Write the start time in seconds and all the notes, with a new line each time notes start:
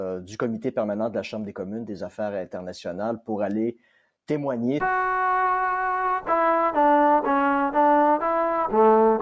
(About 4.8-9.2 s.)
4.80 F#4
6.27 E4
6.74 D4
7.24 C#4
7.72 D4
8.20 E4
8.71 A3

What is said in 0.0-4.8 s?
euh, du comité permanent de la Chambre des communes des affaires internationales pour aller témoigner